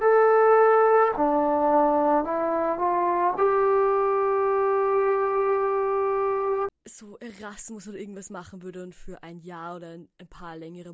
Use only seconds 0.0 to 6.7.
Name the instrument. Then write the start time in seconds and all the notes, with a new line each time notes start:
trombone
0.00 A4
1.16 D4
2.24 E4
2.78 F4
3.37 G4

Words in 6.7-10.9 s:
so Erasmus oder irgendwas machen würde und für ein Jahr oder ein, ein paar längere